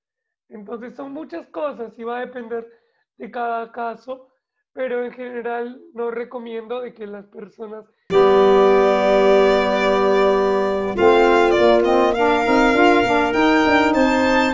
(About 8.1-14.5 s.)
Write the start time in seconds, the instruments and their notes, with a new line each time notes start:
8.10 tuba G3, saxophone B3, clarinet G4, violin D5
10.95 tuba A3, saxophone C4, clarinet F4, violin F5
11.50 violin D5
11.57 saxophone A#3, tuba A#3
11.84 saxophone C4, violin D#5
12.14 saxophone D4, clarinet A#4, violin F5
12.43 tuba C4, saxophone D#4
12.73 tuba D4, saxophone F4
13.03 tuba A#3, saxophone D4
13.32 saxophone D#4, tuba D#4, violin G5
13.66 tuba D4
13.94 tuba C4, clarinet C5, violin A5